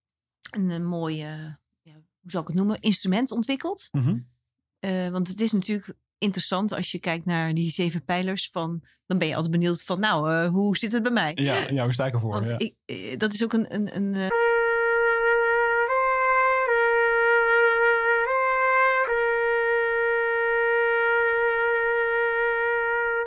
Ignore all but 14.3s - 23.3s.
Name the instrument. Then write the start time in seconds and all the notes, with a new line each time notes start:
trumpet
14.30 A#4
15.88 C5
16.67 A#4
18.26 C5
19.07 A#4